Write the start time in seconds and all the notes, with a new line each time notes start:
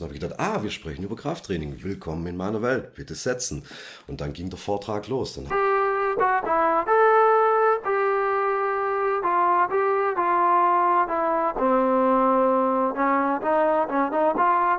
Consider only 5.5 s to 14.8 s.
5.50 G4
6.19 F#4
6.45 E4
6.86 A4
7.85 G4
9.22 F4
9.70 G4
10.16 F4
11.08 E4
11.58 C4
12.94 C#4
13.41 D#4
13.88 C#4
14.11 D#4
14.37 F4